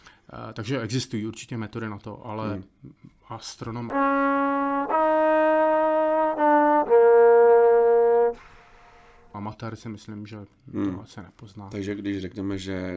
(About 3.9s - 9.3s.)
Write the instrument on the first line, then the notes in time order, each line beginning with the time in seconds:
trombone
3.90 C#4
4.89 D#4
6.37 D4
6.86 A#3